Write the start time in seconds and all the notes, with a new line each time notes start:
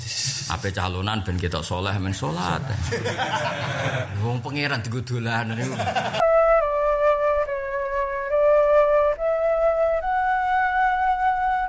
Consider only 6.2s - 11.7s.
6.20 E5
6.60 D5
7.46 C#5
8.29 D5
9.17 E5
10.00 F#5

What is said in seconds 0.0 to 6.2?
Ape calonan ben kita soleh men salat. Wong pangeran digo dolanan niku.